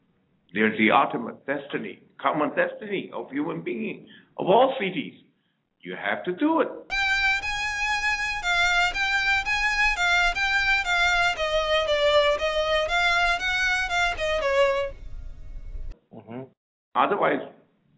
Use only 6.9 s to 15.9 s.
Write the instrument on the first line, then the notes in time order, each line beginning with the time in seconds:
violin
6.90 G5
7.42 G#5
8.42 F5
8.94 G5
9.45 G#5
9.96 F5
10.34 G5
10.84 F5
11.36 D#5
11.87 D5
12.38 D#5
12.88 F5
13.39 F#5
13.89 F5
14.18 D#5
14.40 C#5